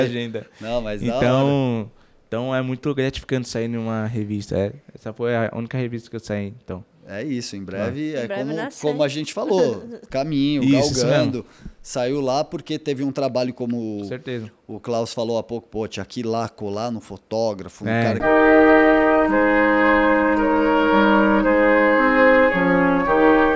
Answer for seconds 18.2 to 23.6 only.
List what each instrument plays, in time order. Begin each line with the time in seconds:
18.20 bassoon D#3, clarinet D#4, oboe G4, flute D#5
19.28 bassoon G#3, oboe G#4, flute C5
20.37 oboe A#4, flute C#5
20.91 bassoon G3
21.43 bassoon G#3, oboe G#4, flute C5
21.96 bassoon C4
22.49 bassoon F3, clarinet C#4, flute C#5
23.05 bassoon D#3, clarinet D#4, oboe G4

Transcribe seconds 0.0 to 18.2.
a agenda. Não, mas da hora. Então, então é muito gratificante sair numa revista. É, essa foi a única revista que eu saí, então. É isso, em breve é Em breve como, como a gente falou, caminho, Isso, isso galgando. Saiu lá porque teve um trabalho como Com certeza. o Klaus falou há pouco, pô, tinha ir lá colar no fotógrafo, no É, cara